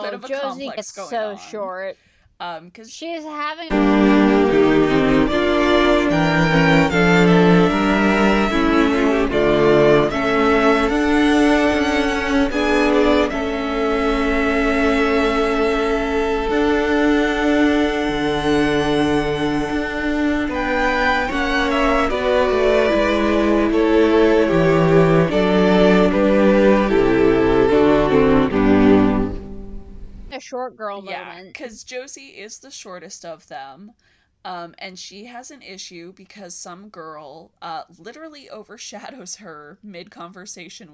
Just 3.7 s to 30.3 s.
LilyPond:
<<
  \new Staff \with { instrumentName = "violin" } { \time 4/4 \tempo 4 = 75 g'2 d''4 g''4 | f''8 e''2~ e''8 d''4 | e''4 fis''2 gis''8 d''8 | e''1 |
fis''1~ | fis''4 g''4 fis''8 e''8 d''4~ | d''4 cis''2 d''4 | b'4 a'2 g'4 | }
  \new Staff \with { instrumentName = "violin" } { \time 4/4 d'4 dis'4 f'4 ais'4 | a'4 ais'4 e'8 f'16 g'16 f'4 | a'2. gis'4 | a'1~ |
a'1~ | a'4 b'4 cis''4 b'4~ | b'4 a'4 g'4 a'4 | g'2 fis'4 d'4 | }
  \new Staff \with { instrumentName = "viola" } { \time 4/4 ais4. c'8 d'4. cis'8 | d'2 cis'4 a4 | cis'4 d'4. cis'8 d'4 | cis'1 |
d'1~ | d'2 cis'4 fis'4 | e'2. d'4~ | d'4 e'4 d'8 c'8 b4 | }
  \new Staff \with { instrumentName = "cello" } { \time 4/4 g4 dis4 ais4 e4 | f4 g4 a4 d4 | a4 d'4 cis'4 b4 | a1 |
d'2 d2 | d'4 b4 ais4 b8 a8 | gis4 a4 e4 fis4 | g4 c4 d4 g,4 | }
>>